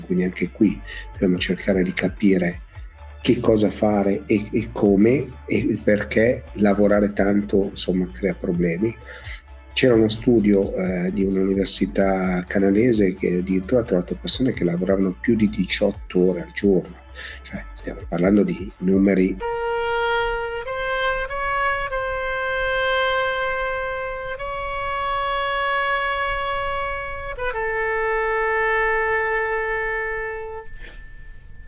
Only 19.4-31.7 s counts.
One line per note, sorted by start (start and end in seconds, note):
19.40 20.65 A#4
20.65 21.28 C5
21.28 21.90 C#5
21.90 24.38 C5
24.38 27.35 C#5
27.37 27.52 B4
27.53 30.65 A4